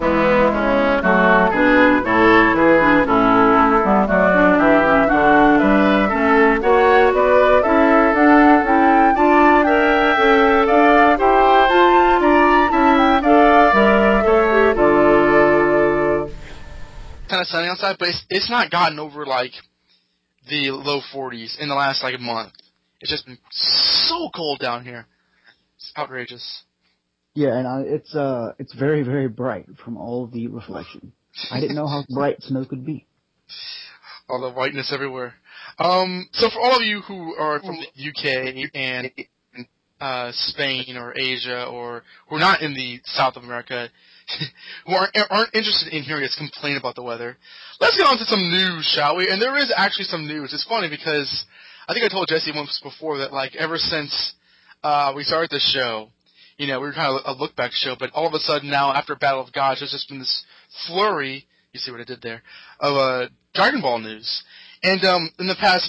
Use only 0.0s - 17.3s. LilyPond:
<<
  \new Staff \with { instrumentName = "flute" } { \time 4/4 \tempo 4 = 118 e'2 a'4 b'4 | cis''4 b'4 a'2 | d''4 e''4 fis''4 e''4~ | e''4 fis''4 d''4 e''4 |
fis''4 g''4 a''4 g''4~ | g''4 f''4 g''4 a''4 | ais''4 a''8 g''8 f''4 e''4~ | e''4 d''2. | }
  \new Staff \with { instrumentName = "oboe" } { \time 4/4 b4 cis'4 fis'4 gis'4 | a'4 gis'4 e'2 | fis'4 g'4 fis'4 b'4 | a'4 cis''4 b'4 a'4~ |
a'2 d''4 e''4~ | e''4 d''4 c''2 | d''4 e''4 d''2 | cis''4 a'2. | }
  \new Staff \with { instrumentName = "clarinet" } { \time 4/4 gis2 a4 d'4 | e'4. d'8 cis'4. b8 | a8 d'4 cis'8 d'2 | cis'4 fis'2 e'4 |
d'4 e'4 f'4 ais'4 | a'2 g'4 f'4~ | f'4 e'4 a'4 ais'4 | a'8 g'8 f'2. | }
  \new Staff \with { instrumentName = "bassoon" } { \time 4/4 e4 cis4 fis4 b,4 | a,4 e4 a,4 a8 g8 | fis4 e4 d4 g4 | a4 ais4 b4 cis'4 |
d'4 cis'4 d'2 | cis'4 d'4 e'4 f'4 | d'4 cis'4 d'4 g4 | a4 d2. | }
>>